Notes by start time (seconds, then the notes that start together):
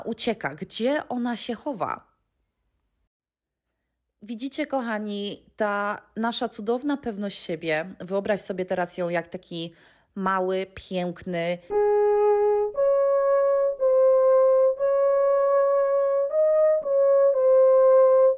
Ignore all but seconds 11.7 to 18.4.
11.70 G#4
12.74 C#5
13.79 C5
14.77 C#5
16.30 D#5
16.82 C#5
17.33 C5